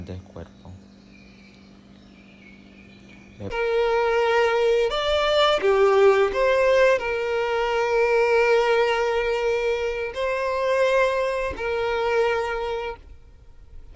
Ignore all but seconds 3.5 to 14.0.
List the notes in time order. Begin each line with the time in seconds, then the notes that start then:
3.50 A#4
4.90 D5
5.61 G4
6.33 C5
6.98 A#4
10.14 C5
11.56 A#4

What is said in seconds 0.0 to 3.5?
del cuerpo. Ve